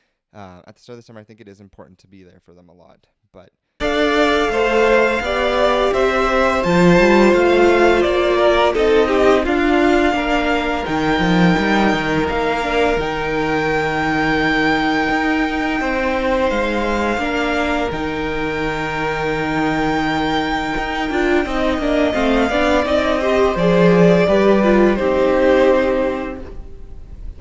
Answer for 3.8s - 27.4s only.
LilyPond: <<
  \new Staff \with { instrumentName = "violin" } { \time 4/4 \tempo 4 = 85 f''2. e''4 | a''4 f''4 d''4 dis''4 | f''2 g''2 | f''4 g''2.~ |
g''2 f''2 | g''1~ | g''2 f''4 dis''4 | d''2 c''2 | }
  \new Staff \with { instrumentName = "violin" } { \time 4/4 d''4 c''4 d''4 c''4~ | c''2~ c''8 ais'8 a'8 g'8 | f'4 ais'2.~ | ais'1~ |
ais'4 c''2 ais'4~ | ais'1~ | ais'4 dis''4. d''4 c''8~ | c''4 b'4 g'2 | }
  \new Staff \with { instrumentName = "viola" } { \time 4/4 a'2 g'2 | f'2. dis'4 | d'2 dis'2~ | dis'8 d'8 dis'2.~ |
dis'2. d'4 | dis'1~ | dis'8 f'8 dis'8 d'8 c'8 d'8 dis'8 g'8 | gis'4 g'8 f'8 dis'2 | }
  \new Staff \with { instrumentName = "cello" } { \time 4/4 d'4 a4 b4 c'4 | f8 g8 a4 ais4 c'4 | d'4 ais4 dis8 f8 g8 dis8 | ais4 dis2. |
dis'4 c'4 gis4 ais4 | dis1 | dis'8 d'8 c'8 ais8 a8 b8 c'4 | f4 g4 c'2 | }
>>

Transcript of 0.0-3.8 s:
Uh, at the start of the summer, I think it is important to be there for them a lot, but